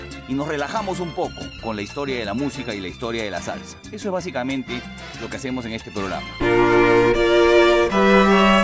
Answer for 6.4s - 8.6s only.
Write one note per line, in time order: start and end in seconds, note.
6.40 7.15 A#2
6.40 7.13 D4
6.40 7.13 F4
6.40 7.14 A#4
7.13 7.90 A#3
7.13 7.89 F4
7.13 7.88 A#4
7.13 7.89 D5
7.90 8.64 G3
7.90 8.64 G4
7.90 8.27 B4
7.90 8.64 E5
8.30 8.64 C#5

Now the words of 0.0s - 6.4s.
y nos relajamos un poco con la historia de la música y la historia de la salsa. Eso es básicamente lo que hacemos en este programa.